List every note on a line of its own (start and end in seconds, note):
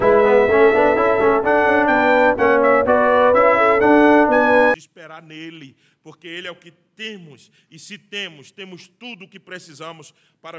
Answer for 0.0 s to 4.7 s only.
0.00 0.47 G#3
0.00 0.24 E4
0.00 0.46 B4
0.00 1.43 E5
0.24 0.48 B3
0.47 0.71 A3
0.47 0.74 C#4
0.47 1.90 A4
0.73 0.95 B3
0.73 0.96 D4
0.95 1.19 C#4
0.95 1.19 E4
1.19 1.43 A3
1.19 1.43 C#4
1.43 1.65 D4
1.43 2.37 D4
1.43 1.87 F#5
1.65 1.87 C#4
1.87 2.35 B3
1.87 2.37 B4
1.87 2.34 G5
2.37 2.85 A#3
2.37 2.85 C#4
2.37 2.86 C#5
2.37 2.61 F#5
2.62 2.86 E5
2.85 3.33 B3
2.85 3.33 F#4
2.85 3.57 B4
2.85 3.34 D5
3.33 3.81 C#4
3.33 3.80 E4
3.33 3.80 E5
3.57 4.29 A4
3.80 4.74 D4
3.80 4.27 D4
3.80 4.28 F#5
4.27 4.74 B3
4.27 4.74 B4
4.27 4.74 G#5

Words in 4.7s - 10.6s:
esperar nele, porque ele é o que temos, e se temos, temos tudo o que precisamos para